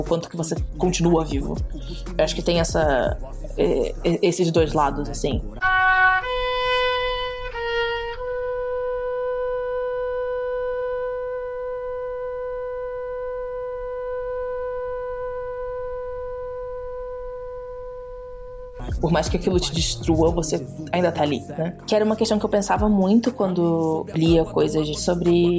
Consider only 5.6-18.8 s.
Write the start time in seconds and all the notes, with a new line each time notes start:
5.61 F#4
6.22 B4
7.53 A#4
8.17 B4